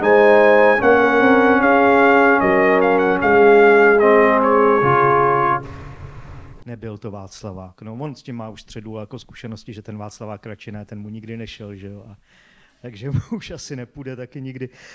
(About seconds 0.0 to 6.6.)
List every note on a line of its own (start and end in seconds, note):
0.00 0.80 G#3
0.00 0.77 D#4
0.00 0.78 C5
0.00 0.81 G#5
0.77 1.20 A#3
0.77 3.97 C#4
0.77 0.98 C#5
0.77 1.61 F#5
1.00 1.60 A#4
1.20 1.60 C4
1.60 2.40 C#4
1.60 2.40 G#4
1.60 2.40 F5
2.40 3.21 F#3
2.40 3.20 A#4
2.40 2.80 D#5
2.81 2.98 F5
2.98 3.18 F#5
3.20 4.82 G#3
3.20 5.60 G#4
3.20 3.99 F5
3.99 4.81 C4
3.99 4.39 D#5
4.43 5.63 C#5
4.82 5.62 C#3
4.82 5.62 F4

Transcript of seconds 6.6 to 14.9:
Nebyl to Václavák. No, on s tím má už středu jako zkušenosti, že ten Václavák radši ne, ten mu nikdy nešel. Že jo? A, takže mu už asi nepůjde taky nikdy.